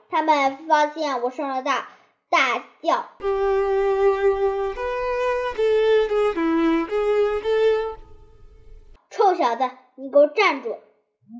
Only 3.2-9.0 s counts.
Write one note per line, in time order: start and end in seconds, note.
3.20 4.76 G4
4.76 5.54 B4
5.57 6.09 A4
6.09 6.35 G#4
6.36 6.88 E4
6.89 7.41 G#4
7.42 7.95 A4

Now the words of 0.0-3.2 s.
他们发现我上了当，大叫